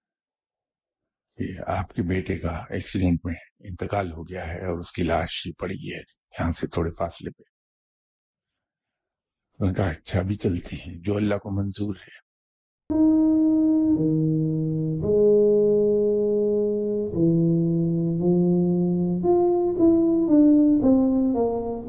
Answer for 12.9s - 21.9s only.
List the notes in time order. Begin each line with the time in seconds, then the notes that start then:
12.90 D#4
13.95 D#3
15.02 G#3
17.14 E3
18.19 F3
19.23 F4
19.78 E4
20.27 D4
20.82 C4
21.34 A#3